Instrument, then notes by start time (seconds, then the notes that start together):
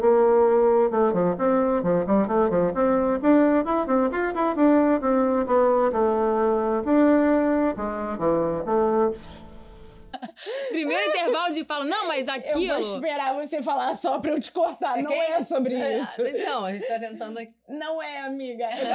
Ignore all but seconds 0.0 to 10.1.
bassoon
0.00 A#3
0.90 A3
1.12 F3
1.38 C4
1.82 F3
2.06 G3
2.27 A3
2.49 F3
2.74 C4
3.22 D4
3.64 E4
3.87 C4
4.11 F4
4.34 E4
4.55 D4
5.00 C4
5.46 B3
5.92 A3
6.84 D4
7.76 G#3
8.18 E3
8.65 A3